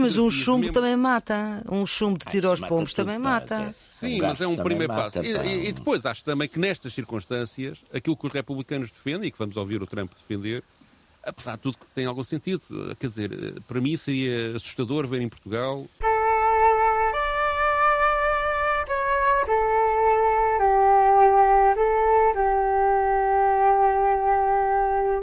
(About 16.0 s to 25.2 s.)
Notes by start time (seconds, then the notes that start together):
16.02 A4
17.12 D5
18.88 C#5
19.47 A4
20.59 G4
21.75 A4
22.34 G4